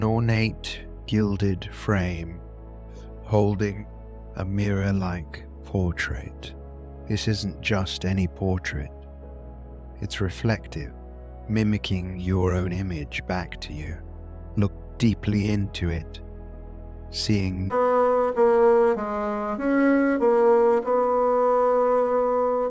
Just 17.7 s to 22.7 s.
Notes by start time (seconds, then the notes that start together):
17.70 B3
18.35 A#3
18.95 G#3
19.57 C#4
20.19 A#3
20.84 B3